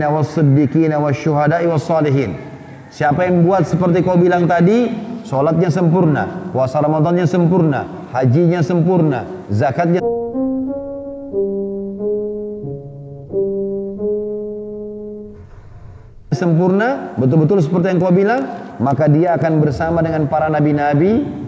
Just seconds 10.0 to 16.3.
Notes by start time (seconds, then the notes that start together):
10.00 A#3
10.33 C4
10.66 C#4
11.32 G3
11.97 G#3
12.62 C#3
13.32 G3
13.97 G#3